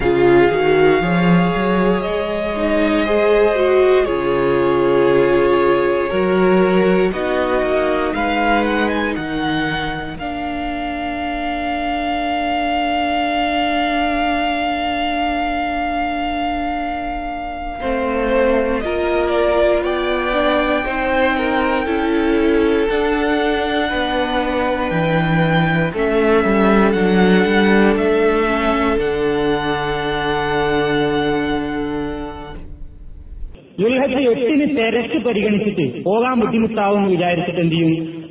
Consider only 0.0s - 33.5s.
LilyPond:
<<
  \new Staff \with { instrumentName = "violin" } { \time 4/4 \tempo 4 = 59 f''2 dis''2 | cis''2. dis''4 | f''8 fis''16 gis''16 fis''4 f''2~ | f''1~ |
f''2~ f''8 dis''8 d''8 g''8~ | g''2~ g''8 fis''4.~ | fis''8 g''4 e''4 fis''4 e''8~ | e''8 fis''2.~ fis''8 | }
  \new Staff \with { instrumentName = "violin" } { \time 4/4 gis'4 cis''2 c''4 | gis'2 ais'4 fis'4 | b'4 ais'2.~ | ais'1~ |
ais'4. c''4 ais'4 d''8~ | d''8 c''8 ais'8 a'2 b'8~ | b'4. a'2~ a'8~ | a'1 | }
  \new Staff \with { instrumentName = "viola" } { \time 4/4 f'8 fis'8 gis'4. dis'8 gis'8 fis'8 | f'2 fis'4 dis'4~ | dis'2 d'2~ | d'1~ |
d'4. c'4 f'4. | d'8 dis'4 e'4 d'4.~ | d'4. cis'4 d'4. | cis'8 d'2.~ d'8 | }
  \new Staff \with { instrumentName = "cello" } { \time 4/4 cis8 dis8 f8 fis8 gis2 | cis2 fis4 b8 ais8 | gis4 dis4 ais2~ | ais1~ |
ais4. a4 ais4 b8~ | b8 c'4 cis'4 d'4 b8~ | b8 e4 a8 g8 fis8 g8 a8~ | a8 d2.~ d8 | }
>>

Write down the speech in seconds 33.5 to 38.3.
ദുൽഹജ് എട്ടിന് തിരക്ക് പരിഗണിച്ചിട്ട് പോകാൻ ബുദ്ധിമുട്ടാവുമെന്ന് വിചാരിച്ചിട്ട് എന്ത് ചെയ്യും?